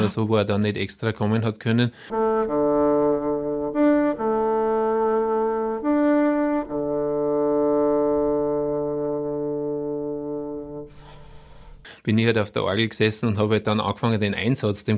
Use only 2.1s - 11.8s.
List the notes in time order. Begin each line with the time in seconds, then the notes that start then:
2.10 A3
2.46 D3
3.73 D4
4.18 A3
5.81 D4
6.68 D3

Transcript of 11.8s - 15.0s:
bin ich halt auf der Orgel gesessen und habe halt dann angefangen, den Einsatz dem